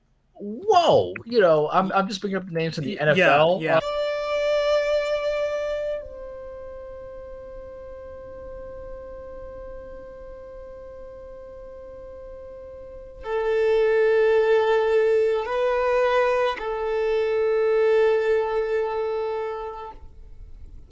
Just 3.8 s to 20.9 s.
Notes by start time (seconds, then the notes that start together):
3.80 D5
6.01 C5
13.23 A4
15.45 B4
16.58 A4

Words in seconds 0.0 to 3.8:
whoa, you know, I'm, I'm just bringing up the names of the NFL yeah, yeah.